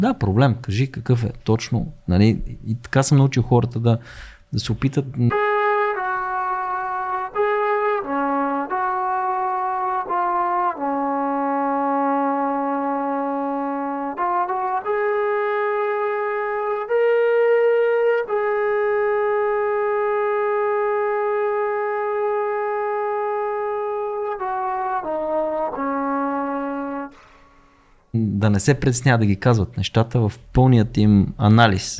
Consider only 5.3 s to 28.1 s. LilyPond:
\new Staff \with { instrumentName = "trombone" } { \time 4/4 \tempo 4 = 88 gis'4 fis'2 gis'4 | cis'4 fis'2 f'4 | cis'1~ | cis'4 f'8 fis'8 gis'2~ |
gis'4 ais'2 gis'4~ | gis'1~ | gis'1 | fis'4 dis'4 cis'2 | }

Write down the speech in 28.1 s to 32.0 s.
да не се предсняват да ги казват нещата в пълният им анализ.